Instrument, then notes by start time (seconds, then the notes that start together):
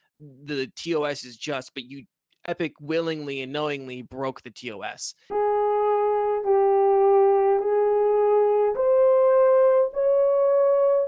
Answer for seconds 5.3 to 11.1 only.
horn
5.30 G#4
6.44 G4
7.59 G#4
8.75 C5
9.93 C#5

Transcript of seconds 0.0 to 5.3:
the TOS is just, but you Epic willingly and knowingly broke the TOS.